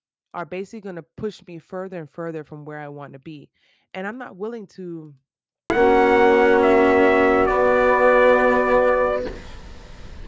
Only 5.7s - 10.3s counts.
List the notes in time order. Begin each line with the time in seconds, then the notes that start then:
5.70 A#3 F#4 F#5
5.76 C#4
6.62 E5
7.46 B3 D5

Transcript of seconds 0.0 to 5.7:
are basically going to push me further and further from where I want to be. And I'm not willing to